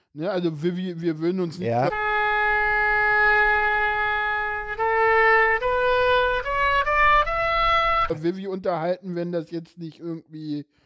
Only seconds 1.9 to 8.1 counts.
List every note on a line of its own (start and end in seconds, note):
1.90 4.78 G#4
4.78 5.60 A4
5.61 6.43 B4
6.44 6.85 C#5
6.85 7.25 D5
7.25 8.07 E5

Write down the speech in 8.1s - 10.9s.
über Vivi unterhalten, wenn das jetzt nicht irgendwie